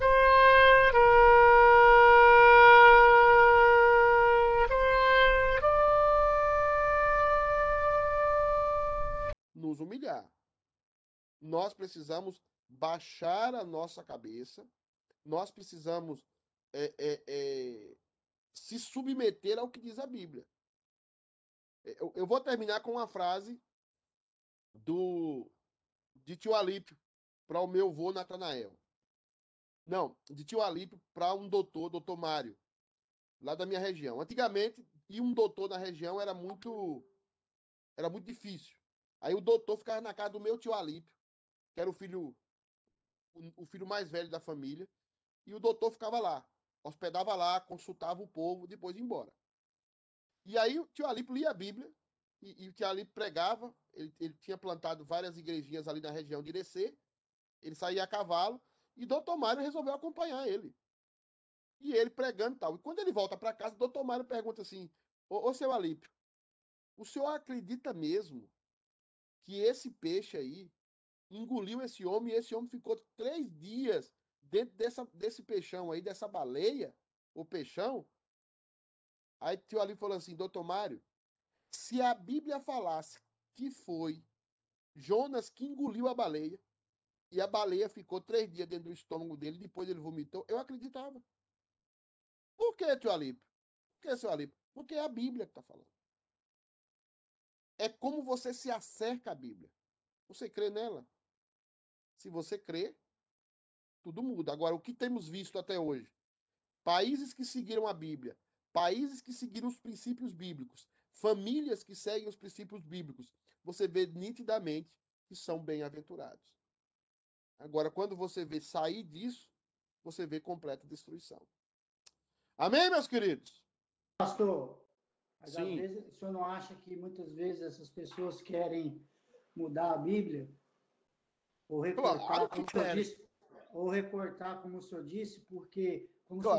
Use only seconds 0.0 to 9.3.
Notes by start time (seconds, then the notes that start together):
0.00 C5
0.92 A#4
4.69 C5
5.61 D5